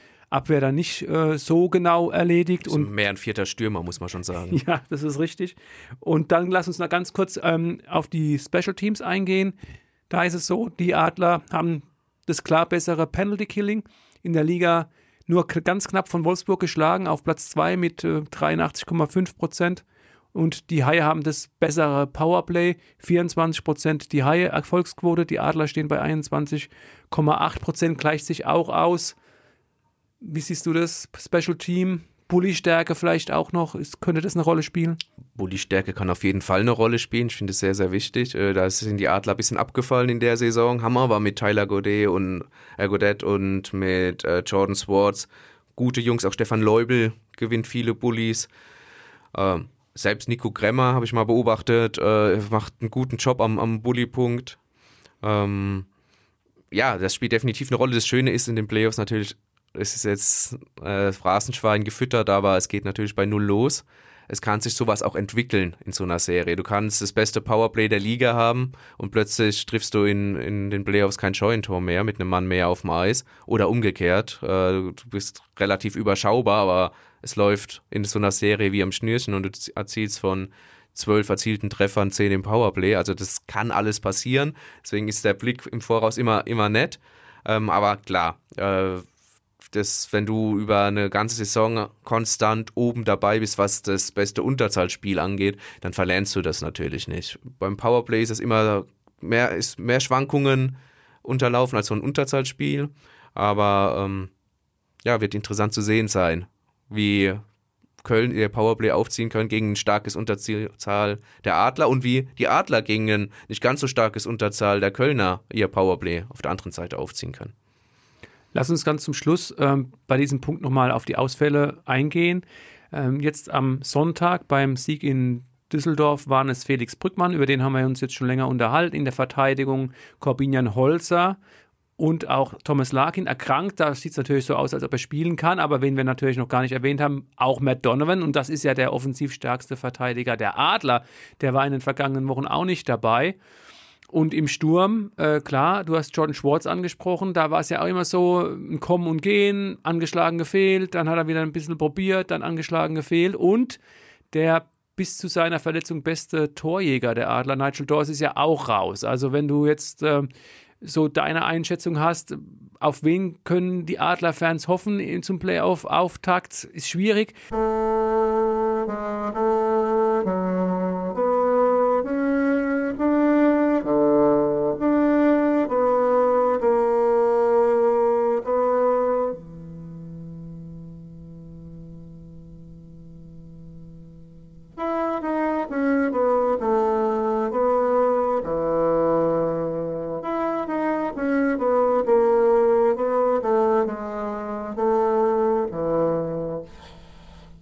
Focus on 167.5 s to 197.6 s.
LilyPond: \new Staff \with { instrumentName = "bassoon" } { \time 4/4 \tempo 4 = 66 a4. gis8 a4 fis4 | b4 cis'4 d'4 d4 | d'4 b4 ais2 | b4 e2.~ |
e2. e'8 dis'8 | cis'8 b8 a4 b4 e4~ | e4 e'8 dis'8 cis'8 b8 ais4 | b8 a8 gis4 a4 e4 | }